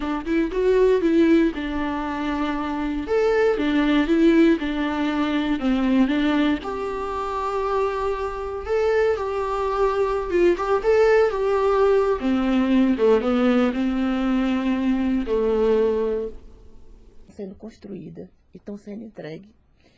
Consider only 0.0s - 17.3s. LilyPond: \new Staff \with { instrumentName = "viola" } { \time 4/4 \tempo 4 = 118 d'8 e'8 fis'4 e'4 d'4~ | d'2 a'4 d'4 | e'4 d'2 c'4 | d'4 g'2.~ |
g'4 a'4 g'2~ | g'16 f'8 g'8 a'4 g'4.~ g'16 | c'4. a8 b4 c'4~ | c'2 a2 | }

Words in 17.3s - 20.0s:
sendo construídas e estão sendo entregues